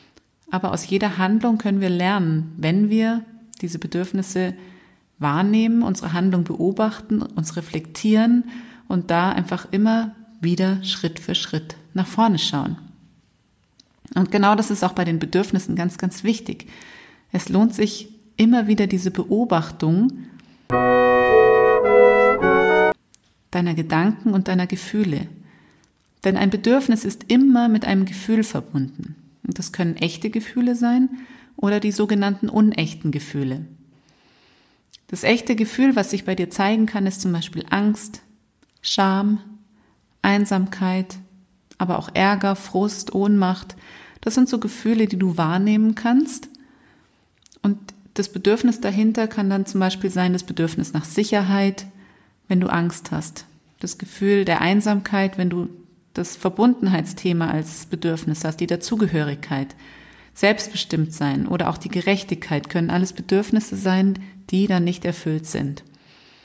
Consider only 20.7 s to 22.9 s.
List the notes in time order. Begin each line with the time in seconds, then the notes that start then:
20.70 B3 F#4 B4 D#5
21.29 A3
21.81 G#3 B3 E5
22.39 F#3 C#4 A4 F#5
22.68 D#4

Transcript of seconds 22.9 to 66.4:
deiner Gedanken und deiner Gefühle. Denn ein Bedürfnis ist immer mit einem Gefühl verbunden. Und das können echte Gefühle sein oder die sogenannten unechten Gefühle. Das echte Gefühl, was sich bei dir zeigen kann, ist zum Beispiel Angst, Scham, Einsamkeit, aber auch Ärger, Frust, Ohnmacht. Das sind so Gefühle, die du wahrnehmen kannst. Und das Bedürfnis dahinter kann dann zum Beispiel sein, das Bedürfnis nach Sicherheit, wenn du Angst hast. Das Gefühl der Einsamkeit, wenn du das Verbundenheitsthema als Bedürfnis hast, die Dazugehörigkeit, Selbstbestimmtsein oder auch die Gerechtigkeit können alles Bedürfnisse sein, die dann nicht erfüllt sind.